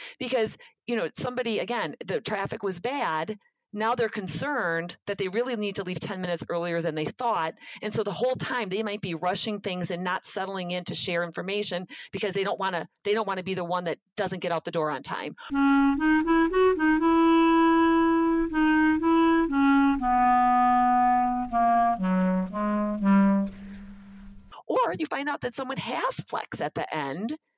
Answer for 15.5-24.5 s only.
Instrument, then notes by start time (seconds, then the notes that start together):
clarinet
15.50 C#4
15.97 D#4
16.24 E4
16.50 F#4
16.75 D#4
16.99 E4
18.49 D#4
18.99 E4
19.48 C#4
19.98 B3
21.49 A#3
21.97 F#3
22.50 G#3
22.98 G3